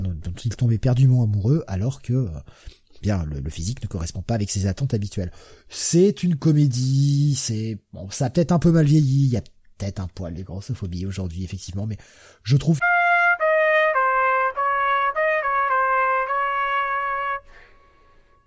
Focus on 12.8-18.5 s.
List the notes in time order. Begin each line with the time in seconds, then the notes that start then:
12.80 F5
13.39 D#5
13.94 C5
14.56 C#5
15.15 D#5
15.42 C#5
15.69 C5
16.27 C#5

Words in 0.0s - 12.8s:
dont, il tombait perdument amoureux, alors que euh, bien le, le physique ne correspond pas avec ses attentes habituelles. C'est une comédie, c'est bon, ça a peut-être un peu mal vieilli, il y a peut-être un poil de grossophobie aujourd'hui effectivement, mais je trouve